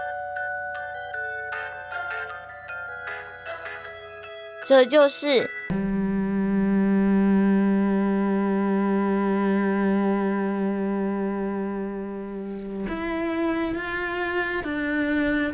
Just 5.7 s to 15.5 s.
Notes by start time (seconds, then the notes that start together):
5.70 G3
12.88 E4
13.75 F4
14.63 D4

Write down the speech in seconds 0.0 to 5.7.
这就是